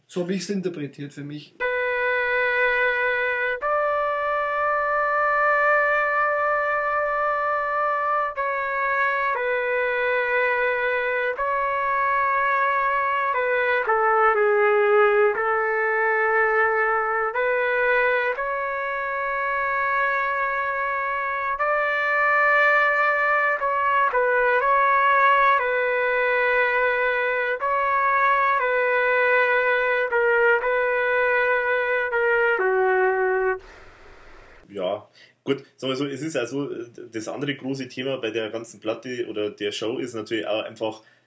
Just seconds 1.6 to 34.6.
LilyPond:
\new Staff \with { instrumentName = "trumpet" } { \time 4/4 \tempo 4 = 60 b'2 d''2~ | d''2~ d''8. cis''4 b'16~ | b'4.~ b'16 cis''2 b'16~ | b'16 a'8 gis'4 a'2 b'16~ |
b'8. cis''2.~ cis''16 | d''2 cis''8 b'8 cis''4 | b'2 cis''4 b'4~ | b'8 ais'8 b'4. ais'8 fis'4 | }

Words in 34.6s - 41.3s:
Ja, gut, sagen wir so, es ist also das andere große Thema bei der ganzen Platte oder der Show ist natürlich auch einfach